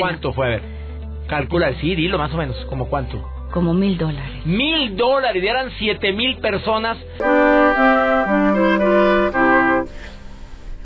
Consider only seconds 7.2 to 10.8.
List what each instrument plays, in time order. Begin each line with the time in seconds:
7.20 bassoon B3, clarinet D4, oboe G4, flute D5
7.74 clarinet C4, bassoon C4, flute E5
8.25 bassoon G3, clarinet D4, flute D5
8.53 clarinet E4, oboe C5, flute C5
8.78 clarinet F4, oboe B4, flute D5
9.32 bassoon C3, clarinet E4, oboe G4, flute C5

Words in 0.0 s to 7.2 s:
¿Cuánto fue? A ver, calcula, sí, dilo más o menos, ¿como cuánto? Como mil dólares. Mil dólares, y eran siete mil personas.